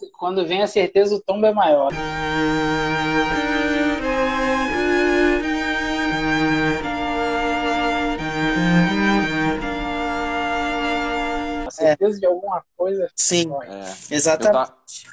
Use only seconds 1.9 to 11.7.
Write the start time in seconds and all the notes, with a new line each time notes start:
1.90 D#3 D#4 A#4 G5
3.34 D4
3.98 C4 C5 G#5
4.70 D4 F4 A#4
5.40 D#4 G5
6.11 D#3
6.81 A#3 D4 F5
8.17 D#3 D#4 G5
8.55 F3
8.87 G3
9.22 D#3
9.58 A#3 D4 F5